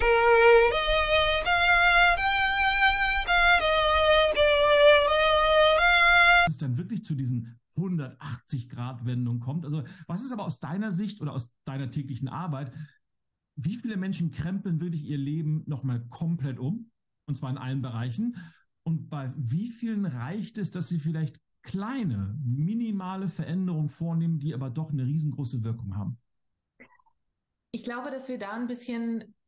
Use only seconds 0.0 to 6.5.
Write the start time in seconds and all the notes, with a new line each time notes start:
0.00 A#4
0.71 D#5
1.45 F5
2.16 G5
3.27 F5
3.59 D#5
4.35 D5
5.07 D#5
5.77 F5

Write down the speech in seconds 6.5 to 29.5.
es dann wirklich zu diesen 180-Grad-Wendungen kommt. Also, was ist aber aus deiner Sicht oder aus deiner täglichen Arbeit, wie viele Menschen krempeln wirklich ihr Leben nochmal komplett um? Und zwar in allen Bereichen. Und bei wie vielen reicht es, dass sie vielleicht kleine, minimale Veränderungen vornehmen, die aber doch eine riesengroße Wirkung haben? Ich glaube, dass wir da ein bisschen